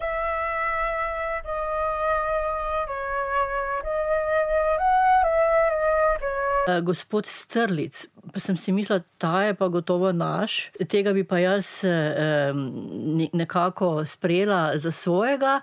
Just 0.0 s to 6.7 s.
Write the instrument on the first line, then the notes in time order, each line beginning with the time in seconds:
flute
0.00 E5
1.44 D#5
2.87 C#5
3.82 D#5
4.78 F#5
5.23 E5
5.70 D#5
6.20 C#5